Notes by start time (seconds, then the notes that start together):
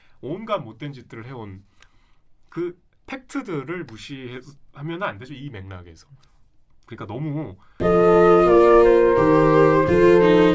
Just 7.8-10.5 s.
7.80 F3 F4 A4 D#5
8.45 A#3 A#4 D5
8.84 C5
9.16 D#3 G4
9.86 F3 F4 A4
10.21 D#4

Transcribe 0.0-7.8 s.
온갖 못된 짓들을 해온 그 팩트들을 무시하면 안 되죠. 이 맥락에서. 그러니까 너무